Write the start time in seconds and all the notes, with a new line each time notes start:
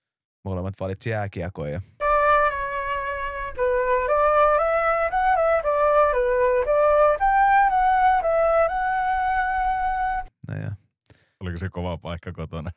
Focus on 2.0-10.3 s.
2.00 D5
2.50 C#5
3.56 B4
4.07 D5
4.58 E5
5.10 F#5
5.36 E5
5.63 D5
6.12 B4
6.65 D5
7.19 G5
7.69 F#5
8.21 E5
8.67 F#5